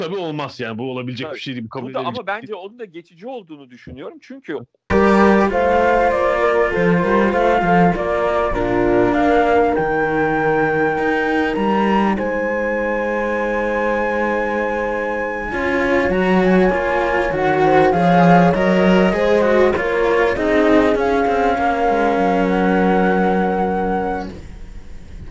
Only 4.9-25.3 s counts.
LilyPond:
<<
  \new Staff \with { instrumentName = "flute" } { \time 4/4 \tempo 4 = 99 d''4 f''4 d''4 c''4 | f''4 d''4 ais'4 f''4 | g''2. ais''4 | gis''1~ |
gis''2~ gis''8 ais''8 gis''4~ | gis''8 fis''4 f''4 dis''4.~ | dis''8 cis''4 dis''4 f''4.~ | f''4 fis''2. | }
  \new Staff \with { instrumentName = "horn" } { \time 4/4 ais'4 c''4. ais'8 a'8 ais'8 | c''8 a'8 ais'4 f'4 ais'4~ | ais'1 | c''1~ |
c''4. cis''2~ cis''8~ | cis''4 c''8 cis''2 c''8~ | c''8 ais'4 gis'2 ais'8~ | ais'1 | }
  \new Staff \with { instrumentName = "cello" } { \time 4/4 g'4 f'2.~ | f'2 d'2 | dis'1~ | dis'1~ |
dis'4. f'4 fis'4 f'8~ | f'8 fis'4 gis'4 ais'4 gis'8 | fis'8 f'4 dis'4 cis'4.~ | cis'1 | }
  \new Staff \with { instrumentName = "cello" } { \time 4/4 g4 a4 ais4 f8 g8 | a8 f8 ais4 ais,4 ais4 | dis2 dis'4 g4 | gis1~ |
gis4. cis'4 fis4 ais8~ | ais8 dis4 f4 fis4 gis8~ | gis8 ais4 c'4 cis'8 c'8 ais8 | gis8 fis2.~ fis8 | }
>>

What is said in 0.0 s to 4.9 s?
tabii olmaz yani. Bu olabilecek tabii. bir şey değil. Bu da, ama bence onun da geçici olduğunu düşünüyorum. Çünkü